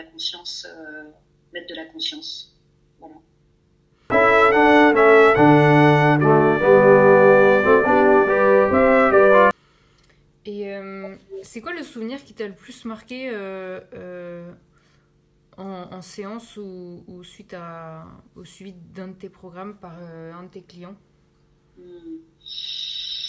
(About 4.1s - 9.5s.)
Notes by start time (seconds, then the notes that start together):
4.10 C#4 E4 A4 E5
4.51 D4 F#5
4.92 A3 C#4 E5
5.34 D3 D4 F#5
6.17 A3 F#4 D5
6.58 G3 B3 G4
7.63 A3 C4 F#4
7.85 B3 D4 G4
8.26 G3 G4 B4
8.69 C4 C5 E5
9.10 G3 B4 D5
9.33 F4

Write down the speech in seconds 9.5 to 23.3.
Et euh, c'est quoi le souvenir qui t'a le plus marqué en, séance ou, suite à, au suivi d'un de tes programmes par euh, un de tes clients? Hmm.